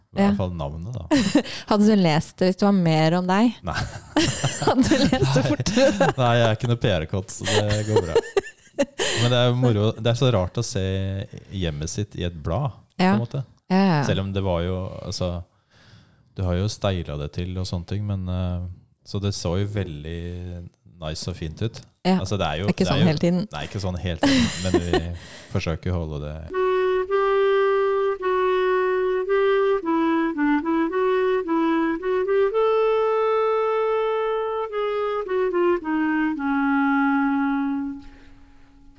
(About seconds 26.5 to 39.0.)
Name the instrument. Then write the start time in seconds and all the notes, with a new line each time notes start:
clarinet
26.50 F#4
27.08 G4
28.19 F#4
29.25 G4
29.82 E4
30.34 D4
30.62 E4
30.89 F#4
31.44 E4
31.99 F#4
32.25 G4
32.51 A4
34.69 G#4
35.25 F#4
35.50 F4
35.81 D#4
36.35 C#4